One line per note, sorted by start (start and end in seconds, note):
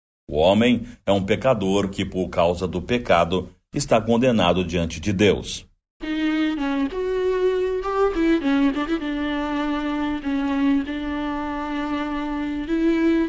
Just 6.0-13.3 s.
6.02 6.57 D#4
6.57 6.87 C#4
6.91 7.82 F#4
7.83 8.13 G4
8.15 8.41 E4
8.41 8.71 C#4
8.74 8.87 D4
8.87 9.00 E4
9.00 10.21 D4
10.23 10.83 C#4
10.86 12.67 D4
12.67 13.28 E4